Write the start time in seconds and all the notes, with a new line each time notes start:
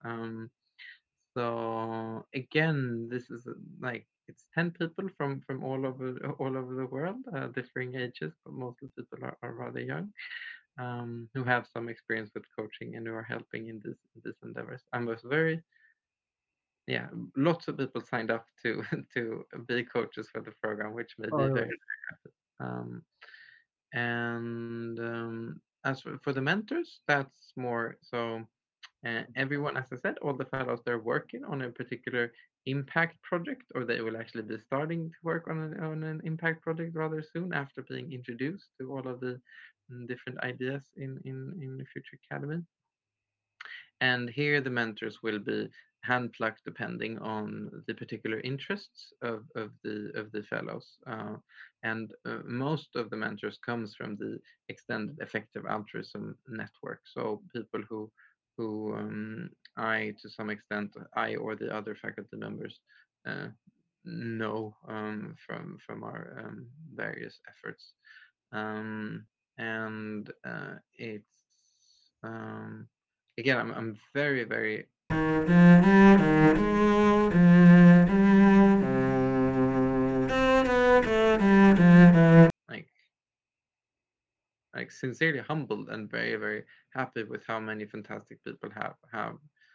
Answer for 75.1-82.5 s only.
75.10 D#3
75.47 F3
75.83 G3
76.18 D#3
76.56 G#3
77.33 F3
78.08 G3
78.81 C3
80.29 C4
80.66 B3
81.05 A3
81.39 G3
81.77 F3
82.13 E3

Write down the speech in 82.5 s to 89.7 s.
like like sincerely humbled and very very happy with how many fantastic people have have